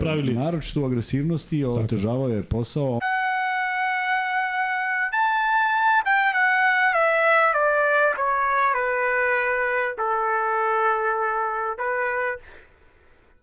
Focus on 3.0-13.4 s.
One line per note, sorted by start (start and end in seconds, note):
3.00 5.12 F#5
5.12 6.02 A5
6.05 6.33 G5
6.33 6.93 F#5
6.93 7.53 E5
7.53 8.14 D5
8.17 8.73 C#5
8.73 9.94 B4
9.98 11.77 A4
11.77 12.38 B4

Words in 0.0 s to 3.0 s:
pravili. Naročito u agresivnosti, otežavao je posao